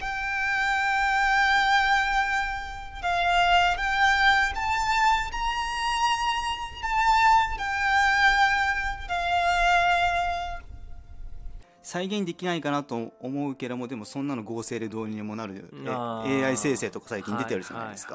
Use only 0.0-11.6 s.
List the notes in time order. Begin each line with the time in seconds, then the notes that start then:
0.00 G5
3.02 F5
3.77 G5
4.55 A5
5.31 A#5
6.82 A5
7.57 G5
9.08 F5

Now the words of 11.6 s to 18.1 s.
再現できないかなと思うけども、でもそんなの合成でどうにでもなる、AI 生成とか最近出てるじゃないですか。